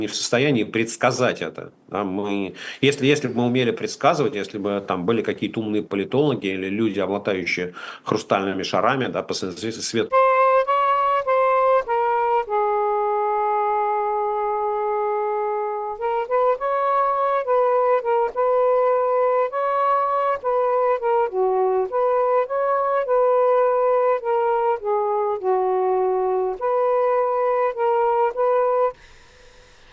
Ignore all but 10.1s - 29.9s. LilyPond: \new Staff \with { instrumentName = "saxophone" } { \time 4/4 \tempo 4 = 102 c''4 cis''4 c''4 ais'4 | gis'1~ | gis'2 ais'8 b'8 cis''4~ | cis''8 b'4 ais'8 b'2 |
cis''4. b'4 ais'8 fis'4 | b'4 cis''4 b'2 | ais'4 gis'4 fis'2 | b'2 ais'4 b'4 | }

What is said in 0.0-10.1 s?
не в состоянии предсказать это. Да, мы, если, если бы мы умели предсказывать, если бы там были какие-то умные политологи или люди, обладающие хрустальными шарами, да, свет